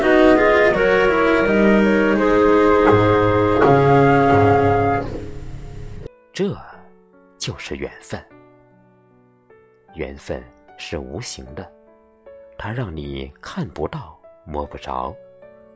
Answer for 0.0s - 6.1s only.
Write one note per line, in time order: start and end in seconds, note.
0.00 0.73 B3
0.00 0.36 D#4
0.00 0.36 F#4
0.00 0.74 D#5
0.36 0.72 F4
0.36 0.72 G#4
0.73 1.45 F#3
0.73 1.09 F#4
0.73 2.18 A#4
0.73 1.46 C#5
1.09 1.45 E4
1.46 2.14 G3
1.46 3.61 D#4
1.46 1.82 D#5
1.83 2.17 C#5
2.14 2.86 G#3
2.14 5.07 G#4
2.14 3.61 C5
2.89 3.62 G#2
3.61 4.31 C#3
3.61 5.05 C#4
3.61 5.06 F5
4.31 5.03 G#2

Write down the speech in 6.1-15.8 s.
这就是缘分。缘分是无形的，它让你看不到、摸不着；